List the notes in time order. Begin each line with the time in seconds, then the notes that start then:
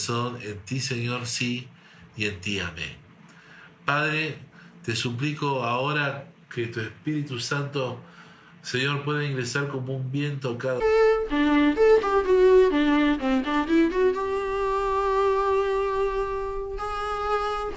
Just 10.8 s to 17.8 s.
10.80 A4
11.30 D4
11.76 A4
12.02 G4
12.24 F#4
12.70 D4
13.19 C4
13.44 D4
13.67 E4
13.91 F#4
14.14 G4
16.78 G#4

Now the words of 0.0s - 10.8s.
son en ti Señor sí y en ti amén. Padre, te suplico ahora que tu Espíritu Santo Señor, pueda ingresar como un viento a cada